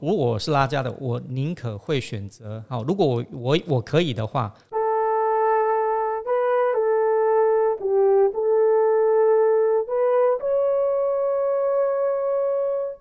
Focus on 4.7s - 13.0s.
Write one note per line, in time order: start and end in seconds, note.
4.72 6.25 A4
6.25 6.74 B4
6.74 7.77 A4
7.80 8.32 G4
8.33 9.87 A4
9.87 10.39 B4
10.39 12.98 C#5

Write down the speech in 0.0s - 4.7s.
如果我是拉加的，我宁可会选择好。如果我我我可以的话，